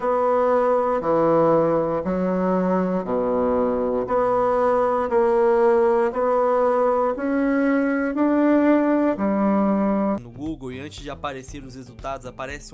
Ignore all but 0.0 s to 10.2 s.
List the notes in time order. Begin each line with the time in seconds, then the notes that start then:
0.00 B3
1.00 E3
2.04 F#3
3.04 B2
4.07 B3
5.09 A#3
6.12 B3
7.16 C#4
8.14 D4
9.17 G3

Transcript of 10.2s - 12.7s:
no Google e antes de aparecer os resultados aparece